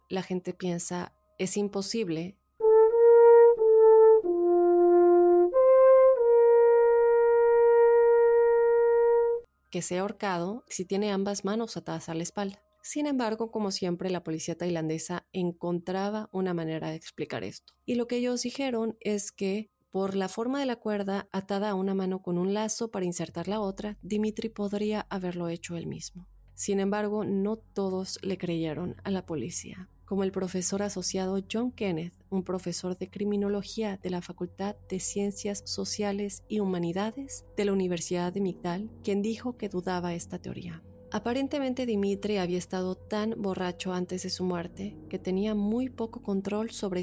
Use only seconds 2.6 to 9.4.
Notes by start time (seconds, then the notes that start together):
2.60 A4
2.90 A#4
3.57 A4
4.23 F4
5.52 C5
6.16 A#4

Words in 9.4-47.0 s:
que sea ahorcado si tiene ambas manos atadas a la espalda. Sin embargo, como siempre, la policía tailandesa encontraba una manera de explicar esto. Y lo que ellos dijeron es que por la forma de la cuerda atada a una mano con un lazo para insertar la otra, Dimitri podría haberlo hecho él mismo. Sin embargo, no todos le creyeron a la policía, como el profesor asociado John Kenneth, un profesor de criminología de la Facultad de Ciencias Sociales y Humanidades de la Universidad de Migdal, quien dijo que dudaba esta teoría. Aparentemente Dimitri había estado tan borracho antes de su muerte que tenía muy poco control sobre